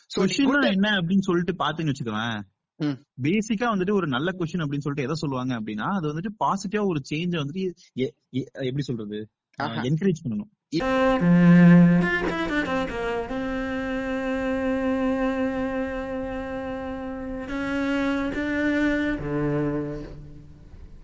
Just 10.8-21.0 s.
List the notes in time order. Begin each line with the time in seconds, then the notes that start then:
10.80 C4
11.20 F3
12.01 F4
12.29 E4
12.49 D4
12.66 C4
12.89 A#3
13.29 C4
17.48 C#4
18.34 D4
19.18 D3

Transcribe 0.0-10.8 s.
என்ன அப்படின்னு சொல்லிட்டு பாத்துன்னு வச்சுக்கோவேன். பேசிக்கா வந்துட்டு ஒரு நல்ல கொஸ்டின் அப்படின்னு சொல்லிட்டு எதை சொல்லுவாங்க அப்படின்னா அது வந்துட்டு பாசிட்டிவா ஒரு சேஞ்ச் வந்துட்டு எப்படி சொல்றது. என்கரேஜ் பண்ணணும்.